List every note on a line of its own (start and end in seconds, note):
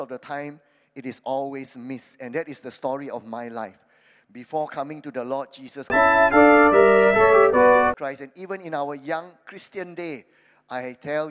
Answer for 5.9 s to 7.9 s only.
5.90 6.32 C#4
5.90 6.32 E4
5.90 6.30 E5
5.90 6.31 A5
6.31 6.71 D4
6.31 6.72 A4
6.31 7.14 D5
6.31 6.71 F5
6.71 7.11 G3
6.71 7.13 A#4
6.71 7.52 E5
7.13 7.53 A3
7.13 7.33 A4
7.13 7.49 C#5
7.33 7.53 G4
7.49 7.93 B3
7.49 7.94 F#4
7.49 7.90 B4
7.49 7.92 D5